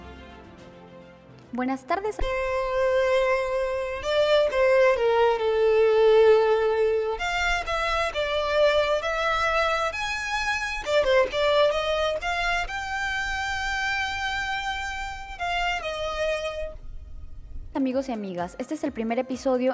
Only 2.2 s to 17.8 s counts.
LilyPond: \new Staff \with { instrumentName = "violin" } { \time 4/4 \tempo 4 = 132 c''1 | d''4 c''4 ais'4 a'4~ | a'2. f''4 | e''4 d''2 e''4~ |
e''4 gis''2 d''8 c''8 | d''4 dis''4 f''4 g''4~ | g''1~ | g''4 f''4 dis''2 | }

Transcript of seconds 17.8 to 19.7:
amigos y amigas, este es el primer episodio